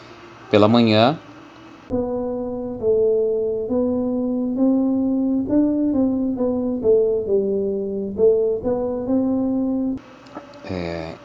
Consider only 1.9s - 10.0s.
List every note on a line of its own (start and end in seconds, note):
1.90 2.80 B3
2.80 3.69 A3
3.69 4.55 B3
4.55 5.45 C4
5.48 5.93 D4
5.93 6.37 C4
6.37 6.81 B3
6.82 7.26 A3
7.26 8.15 G3
8.16 8.61 A3
8.63 9.06 B3
9.06 9.96 C4